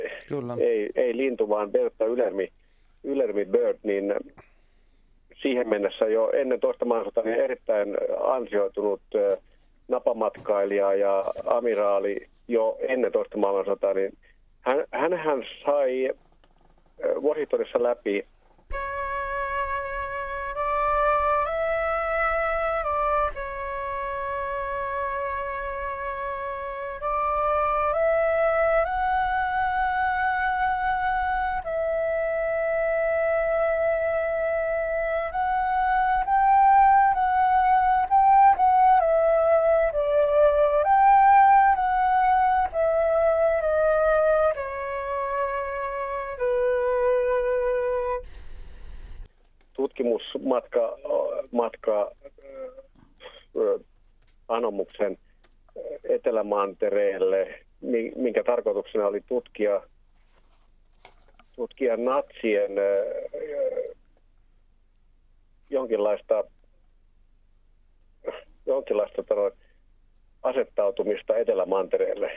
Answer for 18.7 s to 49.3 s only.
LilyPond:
\new Staff \with { instrumentName = "flute" } { \time 4/4 \tempo 4 = 65 cis''2 d''4 e''4~ | e''8 d''8 cis''2.~ | cis''4 d''4 e''4 fis''4~ | fis''2 e''2~ |
e''2 fis''4 g''4 | fis''4 g''8 fis''8 e''4 d''4 | g''4 fis''4 e''4 dis''4 | cis''2 b'2 | }